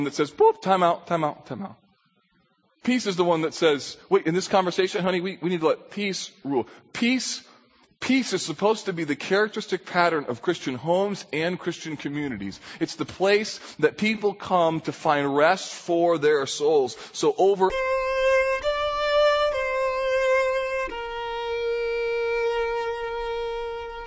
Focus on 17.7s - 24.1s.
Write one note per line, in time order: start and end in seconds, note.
17.70 18.61 C5
18.62 19.52 D5
19.52 20.89 C5
20.89 24.07 A#4